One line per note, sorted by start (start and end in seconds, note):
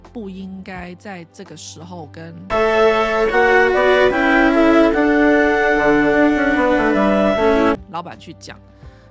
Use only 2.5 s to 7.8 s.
2.50 3.30 A3
2.50 3.27 A4
2.50 3.70 C#5
2.50 3.28 E5
3.29 3.72 A#3
3.29 4.10 F#4
3.29 3.71 F#5
3.70 4.10 B3
3.70 4.51 B4
3.70 4.10 D5
4.10 4.91 C#4
4.10 4.92 E4
4.10 4.51 G5
4.52 6.52 A4
4.52 4.92 E5
4.92 5.74 D4
4.92 7.37 D4
4.92 6.93 F#5
5.76 6.12 D3
6.12 6.32 D4
6.35 6.55 C#4
6.52 6.75 B3
6.52 7.34 B4
6.77 6.93 A3
6.93 7.34 G3
6.93 7.74 E5
7.35 7.75 A3
7.35 7.75 C#4
7.35 7.55 A4
7.55 7.75 E4